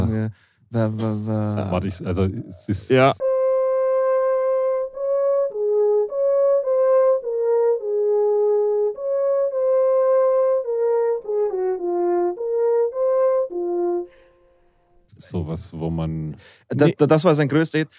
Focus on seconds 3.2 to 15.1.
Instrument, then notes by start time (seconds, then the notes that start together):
horn
3.20 C5
4.93 C#5
5.51 G#4
6.08 C#5
6.63 C5
7.23 A#4
7.80 G#4
8.95 C#5
9.51 C5
10.64 A#4
11.24 G#4
11.50 F#4
11.78 F4
12.37 A#4
12.91 C5
13.50 F4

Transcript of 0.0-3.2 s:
irgendwie. War, Warte, ich, also es ist Ja.